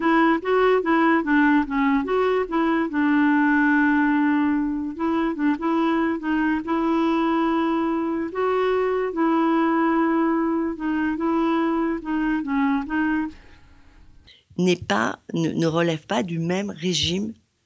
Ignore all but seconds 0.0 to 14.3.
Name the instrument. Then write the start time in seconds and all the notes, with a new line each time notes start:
clarinet
0.00 E4
0.41 F#4
0.82 E4
1.23 D4
1.66 C#4
2.04 F#4
2.48 E4
2.89 D4
4.96 E4
5.35 D4
5.59 E4
6.19 D#4
6.64 E4
8.32 F#4
9.13 E4
10.76 D#4
11.16 E4
12.02 D#4
12.43 C#4
12.86 D#4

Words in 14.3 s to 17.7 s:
n'est pas, ne, relève pas du même régime